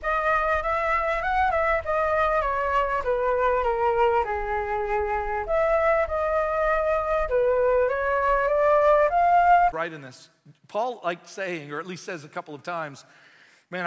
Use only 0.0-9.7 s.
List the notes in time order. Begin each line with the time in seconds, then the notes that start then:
0.02 D#5
0.62 E5
1.22 F#5
1.51 E5
1.85 D#5
2.41 C#5
3.04 B4
3.63 A#4
4.24 G#4
5.46 E5
6.07 D#5
7.29 B4
7.88 C#5
8.48 D5
9.09 F5